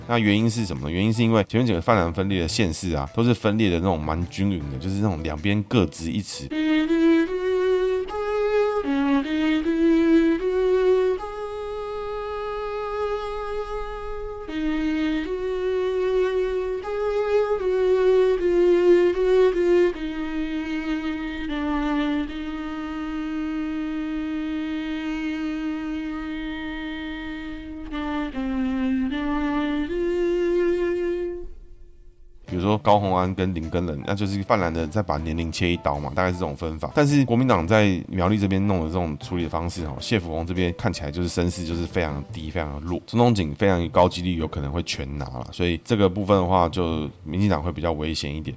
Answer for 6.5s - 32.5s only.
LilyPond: \new Staff \with { instrumentName = "viola" } { \time 4/4 \tempo 4 = 77 dis'8 e'8 fis'4 gis'4 cis'8 dis'8 | e'4 fis'4 gis'2~ | gis'2~ gis'16 dis'4 fis'8.~ | fis'4~ fis'16 gis'4 fis'4 f'8.~ |
f'16 fis'8 f'8 dis'2 d'8.~ | d'16 dis'2.~ dis'8.~ | dis'2.~ dis'8 d'8 | c'4 d'4 f'2 | }